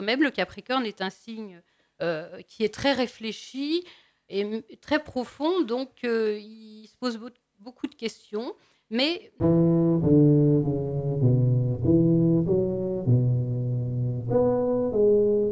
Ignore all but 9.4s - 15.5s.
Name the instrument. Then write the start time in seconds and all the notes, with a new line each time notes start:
tuba
9.40 E3
10.02 D3
10.63 C#3
11.21 B2
11.84 E3
12.46 F#3
13.06 B2
14.30 B3
14.92 G#3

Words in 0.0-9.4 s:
même, le Capricorne est un signe qui est très réfléchi et très profond, donc il se pose beau- beaucoup de questions. Mais